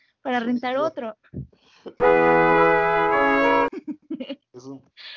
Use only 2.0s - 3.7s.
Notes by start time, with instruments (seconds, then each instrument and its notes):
2.00 bassoon E3, trombone B3, saxophone G#4, trumpet B4
2.55 trombone E4
3.10 bassoon C#3, trumpet C#5
3.40 saxophone A#4